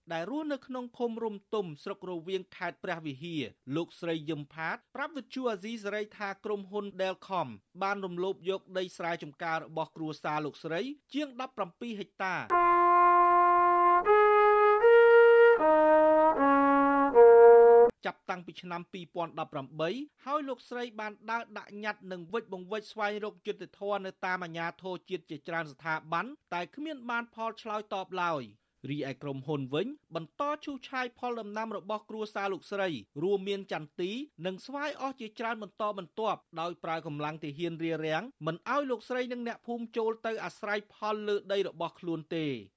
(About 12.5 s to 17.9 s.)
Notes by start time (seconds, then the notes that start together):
12.50 F4
14.05 G#4
14.80 A#4
15.58 D#4
16.36 C#4
17.12 A#3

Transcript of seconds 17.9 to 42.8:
ចាប់តាំងពីឆ្នាំ 2018ហើយលោកស្រីបានដើរដាក់ញត្តិនិងវិច្ចបង្វិច្ចស្វែងរកយុត្តិធម៌នៅតាមអាជ្ញាធរជាតិជាច្រើនស្ថាប័នតែគ្មានបានផលឆ្លើយតបឡើយ។ រីឯក្រុមហ៊ុនវិញ បន្តឈូសឆាយផលដំណាំរបស់គ្រួសារលោកស្រីរួមមានចន្ទទីនិងស្វាយអស់ជាច្រើនបន្តបន្ទាប់ដោយប្រើកម្លាំងទាហានរារាំងមិនឲ្យលោកស្រីនិងអ្នកភូមិចូលទៅអាស្រ័យផលលើដីរបស់ខ្លួនទេ